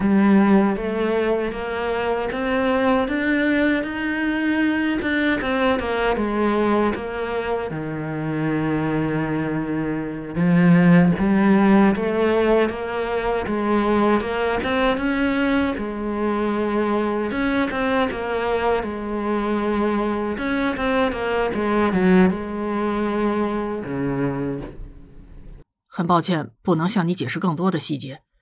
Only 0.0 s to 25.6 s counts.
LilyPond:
\new Staff \with { instrumentName = "cello" } { \time 4/4 \tempo 4 = 78 g4 a4 ais4 c'4 | d'4 dis'4. d'8 c'8 ais8 | gis4 ais4 dis2~ | dis4. f4 g4 a8~ |
a8 ais4 gis4 ais8 c'8 cis'8~ | cis'8 gis2 cis'8 c'8 ais8~ | ais8 gis2 cis'8 c'8 ais8 | gis8 fis8 gis2 cis4 | }